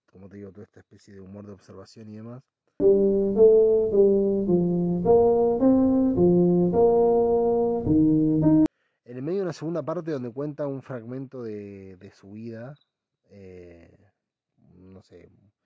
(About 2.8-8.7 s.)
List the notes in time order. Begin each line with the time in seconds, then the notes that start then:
2.80 G3
3.35 A3
3.92 G3
4.47 F3
5.04 A#3
5.59 C4
6.16 F3
6.73 A#3
7.85 D#3
8.41 D#4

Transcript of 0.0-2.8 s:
como te digo, toda esta especie de humor de observación y demás.